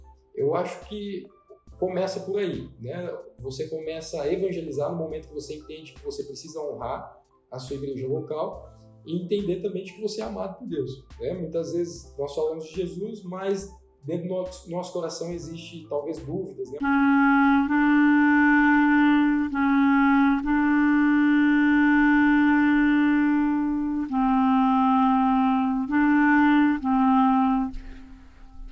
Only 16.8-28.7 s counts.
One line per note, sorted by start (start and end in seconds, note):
16.80 17.67 C#4
17.67 19.49 D4
19.49 20.40 C#4
20.43 24.07 D4
24.09 25.88 C4
25.88 26.79 D4
26.79 27.70 C4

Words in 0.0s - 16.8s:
Eu acho que começa por aí, né? Você começa a evangelizar no momento que você entende que você precisa honrar a sua igreja local e entender também de que você é amado por Deus. Né? Muitas vezes nós falamos de Jesus, mas dentro do nosso, coração existe talvez dúvidas, né?